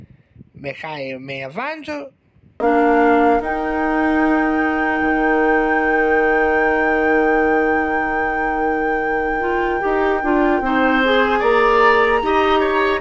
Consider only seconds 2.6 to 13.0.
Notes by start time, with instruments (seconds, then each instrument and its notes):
2.60 bassoon A#3, clarinet D4, oboe A#4, flute F5
3.40 bassoon D#4, clarinet D#4, flute G5
5.01 bassoon D#3
9.40 clarinet F4
9.80 bassoon D#4, clarinet G4
10.23 bassoon D4, clarinet F4
10.60 bassoon C4, clarinet D#4, oboe C5
11.04 clarinet G#4, flute G#5
11.39 bassoon A#3, oboe D5, flute A#5
12.21 bassoon D#4, clarinet G4, oboe D#5
12.60 oboe C#5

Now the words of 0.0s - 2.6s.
με, με Αβάντζο.